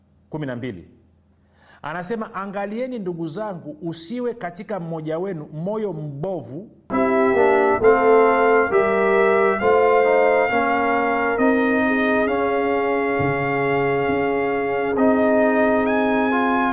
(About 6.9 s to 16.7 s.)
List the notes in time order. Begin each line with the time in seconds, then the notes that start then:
6.90 C4 E4 G4 E5
7.33 A#3 D4
7.80 A3 C4 A4 F5
8.66 G3 G4 A#4 E5
9.59 A3 F4 C5 F5
10.04 D#4
10.49 A#3 C#4 A#4
11.38 C4 D#4 D#5
11.86 G#4
12.27 C#4 F5
13.18 C#3
14.08 C#4
14.96 C4 D#4 D#5
15.86 G#5
16.31 F4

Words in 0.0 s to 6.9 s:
kumi na mbili. Anasema angalieni ndugu zangu usiwe katika mmoja wenu moyo mbovu